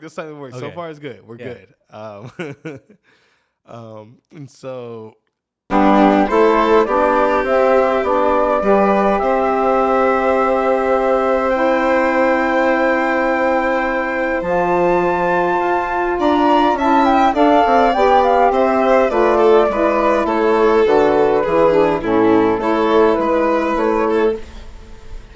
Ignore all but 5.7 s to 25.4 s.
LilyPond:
<<
  \new Staff \with { instrumentName = "flute" } { \time 4/4 \tempo 4 = 103 g'4 c''4 d''4 e''4 | d''2 e''2~ | e''2 g''2~ | g''2. a''4~ |
a''2 ais''4 a''8 g''8 | f''4 g''8 f''8 e''4 d''4~ | d''4 cis''4 b'2 | a'4 cis''4 b'4 cis''4 | }
  \new Staff \with { instrumentName = "violin" } { \time 4/4 d'4 a'4 g'2~ | g'4 b'4 c''2~ | c''1~ | c''1~ |
c''2 d''4 e''4 | d''2 c''4 b'8 a'8 | b'4 a'2 gis'4 | e'4 a'4 b'4. a'8 | }
  \new Staff \with { instrumentName = "saxophone" } { \time 4/4 b4 e'4 d'4 c'4 | d'4 g'2.~ | g'2 e'2~ | e'2. f'4~ |
f'2. e'4 | a'4 g'2 f'4 | e'2 fis'4 e'8 d'8 | cis'4 e'2. | }
  \new Staff \with { instrumentName = "bassoon" } { \time 4/4 g4 a4 b4 c'4 | b4 g4 c'2~ | c'1~ | c'2. f4~ |
f4 f'4 d'4 cis'4 | d'8 c'8 b4 c'4 a4 | gis4 a4 d4 e4 | a,4 a4 gis4 a4 | }
>>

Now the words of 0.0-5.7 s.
This time it worked. So far, it's good. We're Yeah. good. Um, um, and so